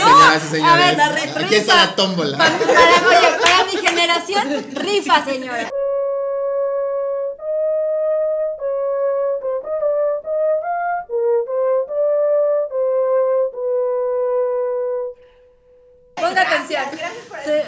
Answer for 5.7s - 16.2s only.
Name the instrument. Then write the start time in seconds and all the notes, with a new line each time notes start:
horn
5.70 C#5
7.38 D#5
8.58 C#5
9.41 C5
9.63 D#5
9.81 D5
10.24 D#5
10.62 F5
11.09 A#4
11.46 C5
11.88 D5
12.70 C5
13.53 B4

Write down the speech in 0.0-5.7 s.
señoras y señores. A ver. Aquí está la tómbola. para, oye, para mi generación, rifa, señora.